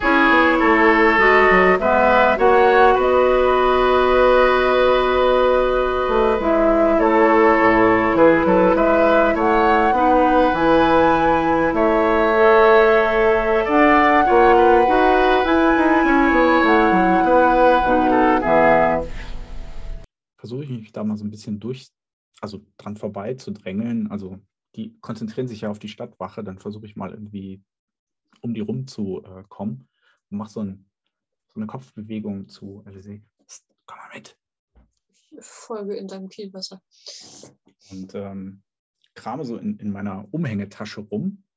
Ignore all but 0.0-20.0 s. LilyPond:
<<
  \new Staff \with { instrumentName = "flute" } { \time 4/4 \tempo 4 = 101 cis''2 dis''4 e''4 | fis''4 dis''2.~ | dis''2~ dis''8. e''4 cis''16~ | cis''4.~ cis''16 b'4 e''4 fis''16~ |
fis''4.~ fis''16 gis''2 e''16~ | e''2. fis''4~ | fis''2 gis''2 | fis''2. e''4 | }
  \new Staff \with { instrumentName = "oboe" } { \time 4/4 gis'4 a'2 b'4 | cis''4 b'2.~ | b'2.~ b'8. a'16~ | a'4.~ a'16 gis'8 a'8 b'4 cis''16~ |
cis''8. b'2. cis''16~ | cis''2. d''4 | cis''8 b'2~ b'8 cis''4~ | cis''4 b'4. a'8 gis'4 | }
  \new Staff \with { instrumentName = "clarinet" } { \time 4/4 e'2 fis'4 b4 | fis'1~ | fis'2~ fis'8. e'4~ e'16~ | e'1~ |
e'8. dis'4 e'2~ e'16~ | e'8. a'2.~ a'16 | f'4 fis'4 e'2~ | e'2 dis'4 b4 | }
  \new Staff \with { instrumentName = "bassoon" } { \time 4/4 cis'8 b8 a4 gis8 fis8 gis4 | ais4 b2.~ | b2~ b16 a8 gis4 a16~ | a8. a,4 e8 fis8 gis4 a16~ |
a8. b4 e2 a16~ | a2. d'4 | ais4 dis'4 e'8 dis'8 cis'8 b8 | a8 fis8 b4 b,4 e4 | }
>>